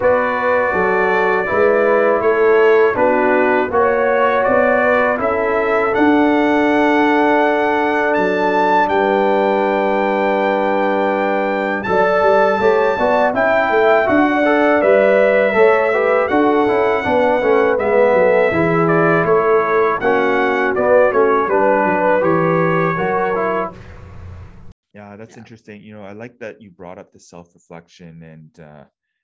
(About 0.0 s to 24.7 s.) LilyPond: <<
  \new Staff \with { instrumentName = "trumpet" } { \time 4/4 \tempo 4 = 81 d''2. cis''4 | b'4 cis''4 d''4 e''4 | fis''2. a''4 | g''1 |
a''2 g''4 fis''4 | e''2 fis''2 | e''4. d''8 cis''4 fis''4 | d''8 cis''8 b'4 cis''2 | }
  \new Staff \with { instrumentName = "horn" } { \time 4/4 b'4 a'4 b'4 a'4 | fis'4 cis''4. b'8 a'4~ | a'1 | b'1 |
d''4 cis''8 d''8 e''4~ e''16 d''8.~ | d''4 cis''8 b'8 a'4 b'4~ | b'8 a'8 gis'4 a'4 fis'4~ | fis'4 b'2 ais'4 | }
  \new Staff \with { instrumentName = "trombone" } { \time 4/4 fis'2 e'2 | d'4 fis'2 e'4 | d'1~ | d'1 |
a'4 g'8 fis'8 e'4 fis'8 a'8 | b'4 a'8 g'8 fis'8 e'8 d'8 cis'8 | b4 e'2 cis'4 | b8 cis'8 d'4 g'4 fis'8 e'8 | }
  \new Staff \with { instrumentName = "tuba" } { \time 4/4 b4 fis4 gis4 a4 | b4 ais4 b4 cis'4 | d'2. fis4 | g1 |
fis8 g8 a8 b8 cis'8 a8 d'4 | g4 a4 d'8 cis'8 b8 a8 | gis8 fis8 e4 a4 ais4 | b8 a8 g8 fis8 e4 fis4 | }
>>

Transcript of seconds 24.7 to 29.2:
Yeah, that's yeah. interesting. You know, I like that you brought up the self reflection and, uh,